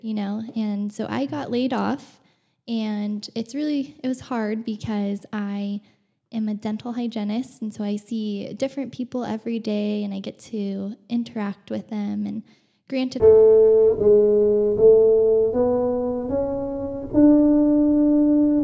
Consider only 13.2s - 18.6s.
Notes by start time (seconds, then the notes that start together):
13.20 A3
13.98 G#3
14.77 A3
15.53 B3
16.29 C#4
17.13 D4